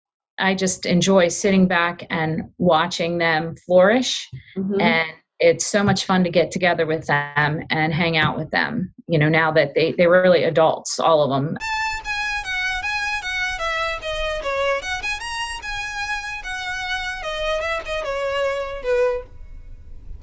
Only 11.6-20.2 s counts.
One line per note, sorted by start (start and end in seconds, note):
11.60 12.00 A5
12.05 12.44 G#5
12.44 12.82 F#5
12.82 13.22 G#5
13.22 13.59 F#5
13.59 13.99 E5
14.02 14.42 D#5
14.43 14.82 C#5
14.82 15.02 F#5
15.02 15.20 G#5
15.20 15.60 A#5
15.62 16.42 G#5
16.43 17.23 F#5
17.23 17.60 D#5
17.60 17.80 E5
17.85 18.04 D#5
18.04 18.83 C#5
18.83 19.23 B4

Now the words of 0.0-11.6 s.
i just enjoy sitting back and watching them flourish mm-hmm. and it's so much fun to get together with them and hang out with them. You know, now that they they were really adults, all of them.